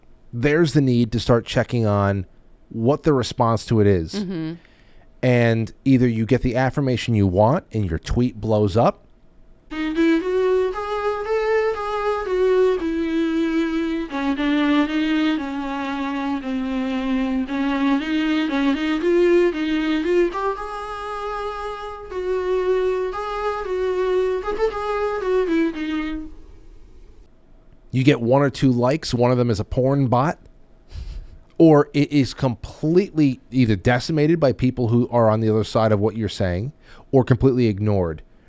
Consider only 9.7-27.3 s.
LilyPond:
\new Staff \with { instrumentName = "viola" } { \time 4/4 \tempo 4 = 116 dis'8 e'8 fis'4 gis'4 a'4 | gis'4 fis'4 e'2~ | e'8 cis'8 d'4 dis'4 cis'4~ | cis'4 c'2 cis'4 |
dis'4 cis'8 dis'8 f'4 dis'4 | f'8 g'8 gis'2. | fis'2 gis'4 fis'4~ | fis'8 gis'16 a'16 gis'4 fis'8 e'8 dis'4 | }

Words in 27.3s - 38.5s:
you get one or two likes one of them is a porn bot or it is completely either decimated by people who are on the other side of what you're saying or completely ignored.